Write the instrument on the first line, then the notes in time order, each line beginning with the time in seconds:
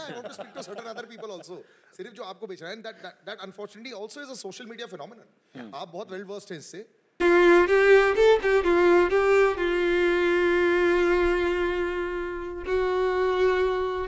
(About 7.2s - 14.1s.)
violin
7.20 F4
7.67 G4
8.15 A4
8.42 G4
8.63 F4
9.10 G4
9.57 F4
12.66 F#4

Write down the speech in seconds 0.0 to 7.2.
I to speak other people also सिर्फ़ जो आपको बेच रहा है that unfortunately also is a social media phenomenon आप बहुत वेल वर्स्ट हैं इससे।